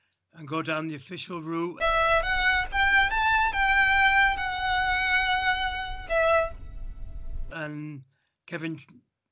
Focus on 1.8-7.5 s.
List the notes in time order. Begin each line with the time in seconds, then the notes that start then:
1.80 E5
2.22 F#5
2.71 G5
3.10 A5
3.52 G5
4.36 F#5
6.08 E5